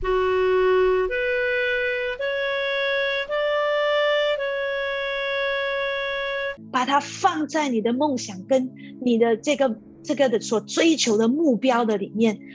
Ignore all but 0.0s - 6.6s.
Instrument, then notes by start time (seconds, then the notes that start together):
clarinet
0.02 F#4
1.09 B4
2.18 C#5
3.28 D5
4.37 C#5